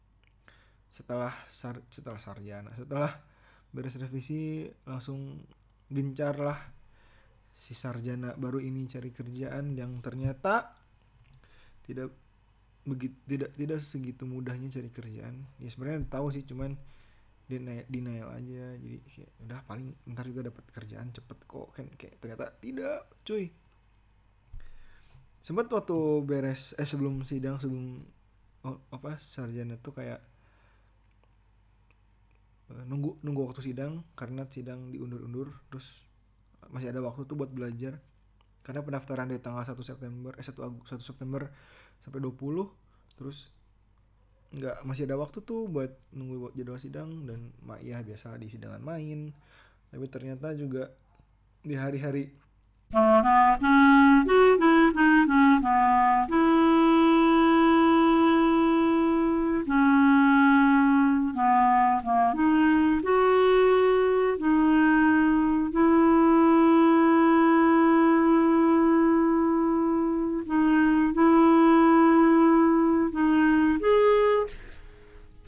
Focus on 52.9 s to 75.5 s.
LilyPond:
\new Staff \with { instrumentName = "clarinet" } { \time 4/4 \tempo 4 = 89 a8 b8 cis'4 fis'8 e'8 dis'8 cis'8 | b4 e'2.~ | e'2 cis'2~ | cis'8 b4 ais8 dis'4 fis'4~ |
fis'4 dis'2 e'4~ | e'1~ | e'2 dis'4 e'4~ | e'2 dis'4 gis'4 | }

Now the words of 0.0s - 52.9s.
setelah sar setelah sarjana setelah beres revisi langsung gencar lah si sarjana baru ini cari kerjaan yang ternyata tidak begitu tidak tidak segitu mudahnya cari kerjaan. Ya sebenarnya tahu sih cuman denial, denial aja. Jadi kayak udah paling ntar juga dapat kerjaan cepet kok kan. Kayak ternyata tidak cuy. Sempat waktu beres eh sebelum sidang sebelum oh, apa sarjana tuh kayak eh, nunggu nunggu waktu sidang. Karena sidang diundur-undur terus masih ada waktu tuh buat belajar. Karena pendaftaran dari tanggal 1 September eh 1, Agu- 1 September sampai 20 terus nggak masih ada waktu tuh buat nunggu buat jadwal sidang dan mak ya biasa di sidangan main. Tapi ternyata juga di hari-hari